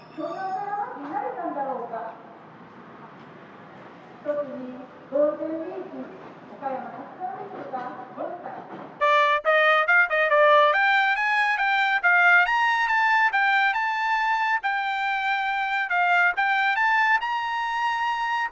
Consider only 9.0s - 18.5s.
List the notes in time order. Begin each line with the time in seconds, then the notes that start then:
9.00 D5
9.44 D#5
9.87 F5
10.09 D#5
10.29 D5
10.73 G5
11.15 G#5
11.57 G5
12.03 F5
12.46 A#5
12.88 A5
13.32 G5
13.73 A5
14.62 G5
15.89 F5
16.36 G5
16.76 A5
17.20 A#5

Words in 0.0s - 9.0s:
そんな岡山県になれたんだろうか。特にゴールデンウィーク岡山たくさんの人が来れた